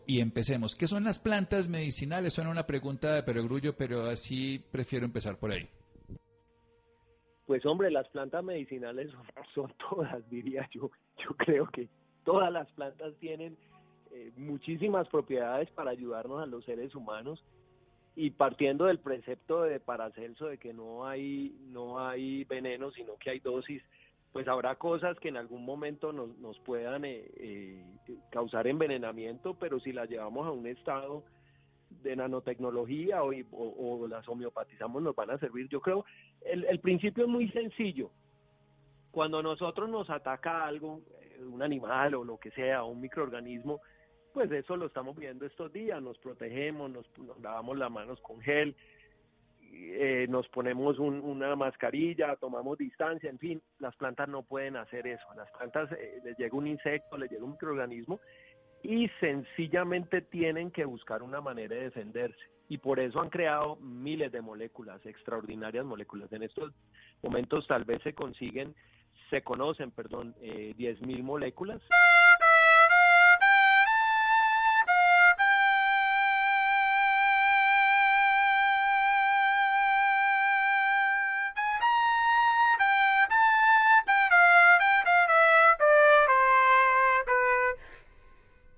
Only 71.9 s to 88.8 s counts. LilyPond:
\new Staff \with { instrumentName = "trumpet" } { \time 4/4 \tempo 4 = 121 f''4 e''4 f''4 g''4 | a''2 f''4 g''4~ | g''1~ | g''1~ |
g''2.~ g''8 gis''8 | ais''2 g''4 a''4~ | a''8 g''8 f''4 g''8 f''8 e''4 | d''4 c''2 b'4 | }